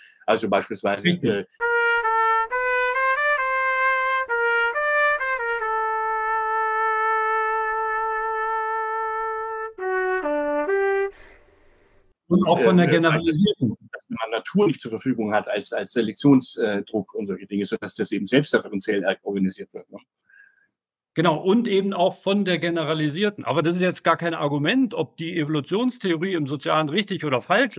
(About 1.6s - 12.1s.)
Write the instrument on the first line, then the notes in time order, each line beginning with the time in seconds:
trumpet
1.60 A#4
2.03 A4
2.50 B4
2.94 C5
3.16 D5
3.37 C5
4.28 A#4
4.73 D5
5.19 C5
5.38 A#4
5.60 A4
9.78 F#4
10.23 D4
10.67 G4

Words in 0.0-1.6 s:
Also beispielsweise äh,